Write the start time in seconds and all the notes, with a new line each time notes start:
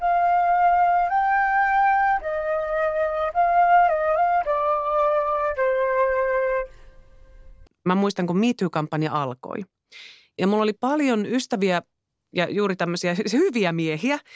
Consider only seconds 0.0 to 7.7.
0.00 F5
1.09 G5
2.21 D#5
3.33 F5
3.88 D#5
4.16 F5
4.44 D5
5.56 C5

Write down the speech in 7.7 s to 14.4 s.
mä muistan, kun Me Too-kampanja alkoi. Ja mulla oli paljon ystäviä ja juuri tämmöisiä hyviä miehiä,